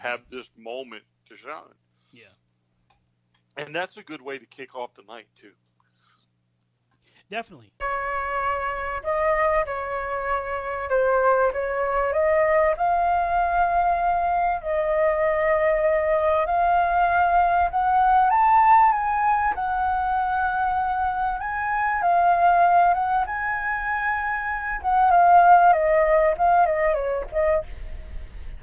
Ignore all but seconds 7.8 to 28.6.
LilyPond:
\new Staff \with { instrumentName = "flute" } { \time 4/4 \tempo 4 = 97 cis''2 dis''4 cis''4~ | cis''4 c''4 cis''4 dis''4 | f''2. dis''4~ | dis''2 f''2 |
fis''4 a''4 gis''4 fis''4~ | fis''2 gis''4 f''4~ | f''8 fis''8 gis''2~ gis''8 fis''8 | f''4 dis''4 f''8 dis''8 cis''8 dis''8 | }